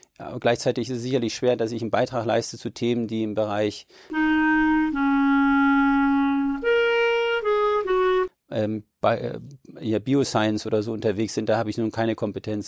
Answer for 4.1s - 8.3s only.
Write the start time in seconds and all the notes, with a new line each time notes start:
4.10 D#4
4.91 C#4
6.62 A#4
7.42 G#4
7.84 F#4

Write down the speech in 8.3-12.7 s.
ähm, bei, äh, ja, Bioscience oder so unterwegs sind. Da habe ich nun keine Kompetenz.